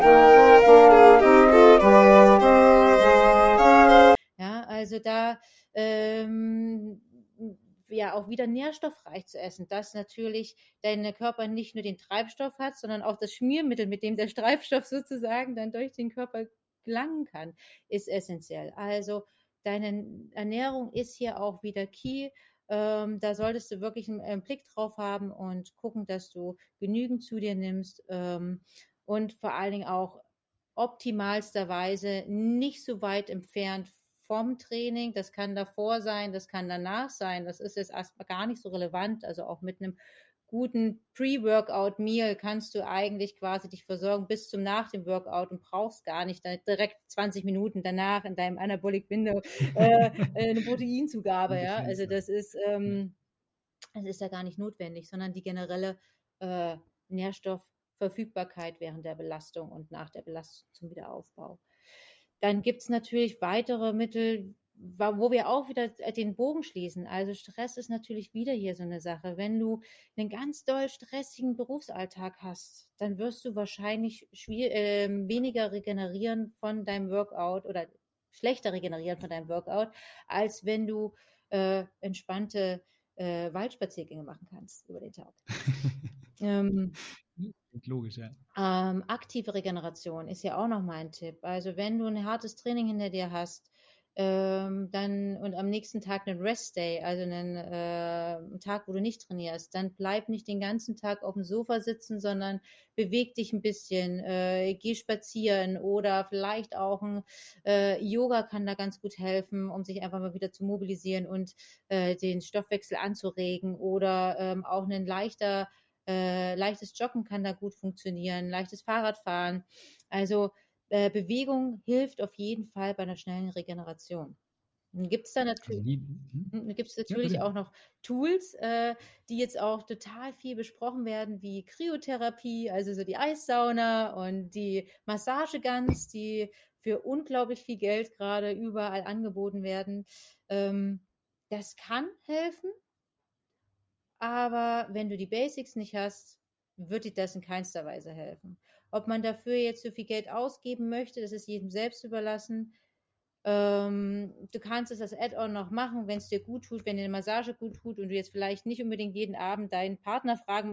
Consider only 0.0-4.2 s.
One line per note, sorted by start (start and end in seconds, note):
0.00 0.62 D#3
0.00 0.31 A#3
0.00 0.89 A#4
0.00 0.59 G5
0.32 0.61 C4
0.61 1.22 A#3
0.61 1.22 D4
0.61 1.20 F5
0.89 1.19 G#4
1.19 1.81 C4
1.19 1.50 D#4
1.19 1.49 G4
1.19 1.78 D#5
1.50 1.79 F4
1.50 1.79 A4
1.78 2.40 G3
1.78 2.98 G4
1.78 2.39 B4
1.78 2.37 D5
2.40 2.99 C4
2.40 3.57 C5
2.40 3.57 D#5
2.99 3.58 G#3
2.99 4.15 G#4
3.57 4.15 C#4
3.57 3.87 C#5
3.57 4.15 F5
3.87 4.15 C5